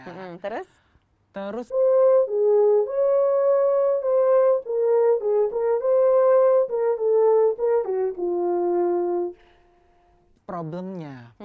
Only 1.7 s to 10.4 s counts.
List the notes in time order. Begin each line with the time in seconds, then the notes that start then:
1.70 C5
2.27 G#4
2.86 C#5
4.02 C5
4.65 A#4
5.20 G#4
5.52 A#4
5.80 C5
6.69 A#4
6.97 A4
7.58 A#4
7.84 F#4
8.17 F4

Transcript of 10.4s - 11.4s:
problemnya, Hmm.